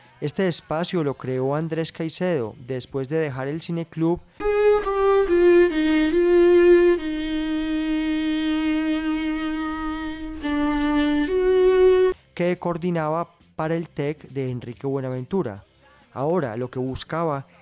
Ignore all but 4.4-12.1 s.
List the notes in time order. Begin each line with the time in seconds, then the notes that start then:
4.40 G#4
4.84 G4
5.28 F4
5.70 D#4
6.12 F4
6.98 D#4
10.43 D4
11.28 F#4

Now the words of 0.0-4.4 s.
este espacio lo creó Andrés Caicedo después de dejar el Cineclub